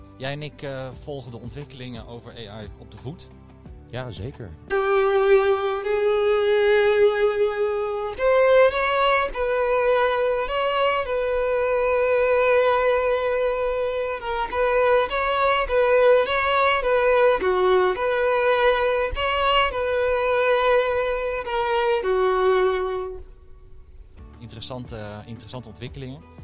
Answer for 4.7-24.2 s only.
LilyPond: \new Staff \with { instrumentName = "violin" } { \time 4/4 \tempo 4 = 104 g'2 gis'2~ | gis'2 c''4 cis''4 | b'2 cis''4 b'4~ | b'1~ |
b'8 ais'8 b'4 cis''4 b'4 | cis''4 b'4 fis'4 b'4~ | b'4 cis''4 b'2~ | b'4 ais'4 fis'2 | }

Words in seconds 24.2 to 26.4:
Interessante, interessante ontwikkelingen.